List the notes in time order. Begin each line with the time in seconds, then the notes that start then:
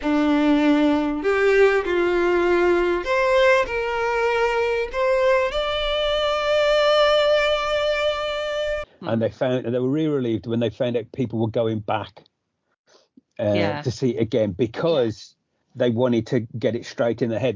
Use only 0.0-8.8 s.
0.01 D4
1.22 G4
1.85 F4
3.04 C5
3.66 A#4
4.92 C5
5.51 D5